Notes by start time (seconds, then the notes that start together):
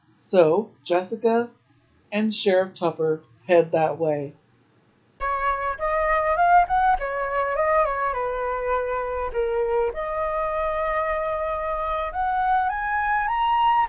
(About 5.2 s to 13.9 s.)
5.20 C#5
5.78 D#5
6.36 F5
6.67 F#5
6.99 C#5
7.56 D#5
7.85 C#5
8.13 B4
9.32 A#4
9.93 D#5
12.12 F#5
12.69 G#5
13.27 A#5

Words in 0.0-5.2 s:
So Jessica and Sheriff Tupper head that way.